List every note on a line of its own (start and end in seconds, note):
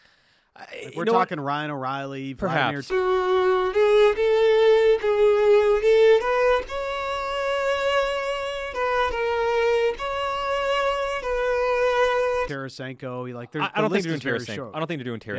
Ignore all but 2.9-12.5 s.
2.90 3.73 F#4
3.73 4.15 G#4
4.15 4.99 A4
5.01 5.82 G#4
5.82 6.20 A4
6.20 6.62 B4
6.68 8.74 C#5
8.74 9.11 B4
9.11 9.94 A#4
9.98 11.22 C#5
11.22 12.47 B4